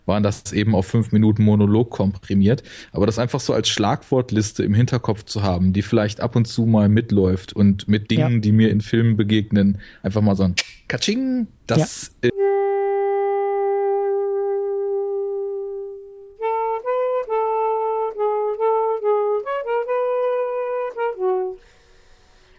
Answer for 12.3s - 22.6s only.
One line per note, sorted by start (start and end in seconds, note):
12.30 16.38 G4
16.38 16.81 A4
16.83 17.26 B4
17.26 18.13 A4
18.14 18.56 G#4
18.56 18.99 A4
18.99 19.42 G#4
19.43 19.63 C#5
19.63 19.85 A#4
19.85 20.93 B4
20.95 21.14 A#4
21.14 21.57 F#4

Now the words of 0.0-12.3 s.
waren das eben auf fünf Minuten Monolog komprimiert. Aber das einfach so als Schlagwortliste im Hinterkopf zu haben, die vielleicht ab und zu mal mitläuft und mit Dingen, ja. die mir in Filmen begegnen, einfach mal so ein Katsching, das ja.